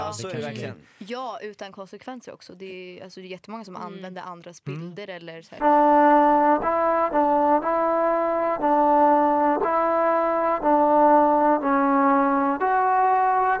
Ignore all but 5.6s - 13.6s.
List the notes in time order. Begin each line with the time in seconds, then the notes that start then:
5.60 D4
6.62 E4
7.11 D4
7.61 E4
8.60 D4
9.63 E4
10.61 D4
11.60 C#4
12.60 F#4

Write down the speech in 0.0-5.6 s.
Ja, så är det verkligen. Ja, utan konsekvenser också. Det är, alltså, det är jättemånga som använder andras bilder eller så här.